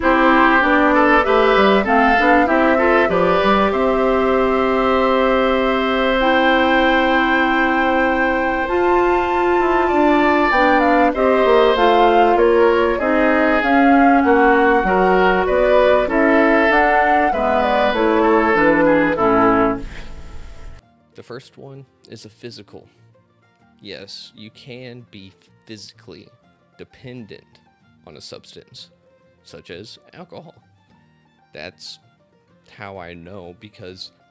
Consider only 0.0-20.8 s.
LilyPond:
<<
  \new Staff \with { instrumentName = "flute" } { \time 4/4 \tempo 4 = 97 c''4 d''4 e''4 f''4 | e''4 d''4 e''2~ | e''2 g''2~ | g''2 a''2~ |
a''4 g''8 f''8 dis''4 f''4 | cis''4 dis''4 f''4 fis''4~ | fis''4 d''4 e''4 fis''4 | e''8 d''8 cis''4 b'4 a'4 | }
  \new Staff \with { instrumentName = "oboe" } { \time 4/4 g'4. a'8 b'4 a'4 | g'8 a'8 b'4 c''2~ | c''1~ | c''1 |
d''2 c''2 | ais'4 gis'2 fis'4 | ais'4 b'4 a'2 | b'4. a'4 gis'8 e'4 | }
  \new Staff \with { instrumentName = "clarinet" } { \time 4/4 e'4 d'4 g'4 c'8 d'8 | e'8 f'8 g'2.~ | g'2 e'2~ | e'2 f'2~ |
f'4 d'4 g'4 f'4~ | f'4 dis'4 cis'2 | fis'2 e'4 d'4 | b4 e'4 d'4 cis'4 | }
  \new Staff \with { instrumentName = "bassoon" } { \time 4/4 c'4 b4 a8 g8 a8 b8 | c'4 f8 g8 c'2~ | c'1~ | c'2 f'4. e'8 |
d'4 b4 c'8 ais8 a4 | ais4 c'4 cis'4 ais4 | fis4 b4 cis'4 d'4 | gis4 a4 e4 a,4 | }
>>